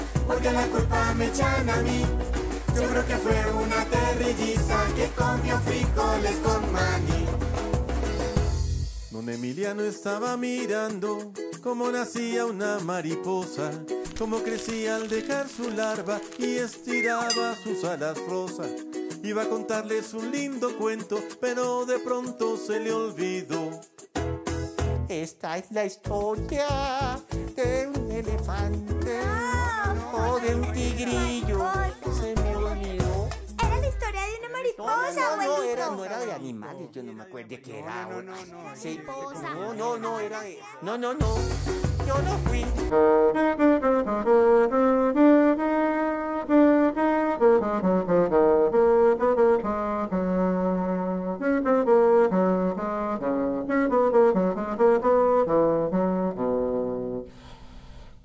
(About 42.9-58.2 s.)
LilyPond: \new Staff \with { instrumentName = "bassoon" } { \time 4/4 \tempo 4 = 134 dis4 dis'8 d'8 c'8 gis8 ais4 | c'4 d'4 dis'2 | d'4 dis'4 ais8 gis8 fis8 f8 | dis4 ais4 b8 ais8 gis4 |
fis2. cis'8 c'8 | ais4 fis4 gis4 cis4 | cis'8 b8 ais8 fis8 gis8 ais8 b4 | e4 fis4 b,2 | }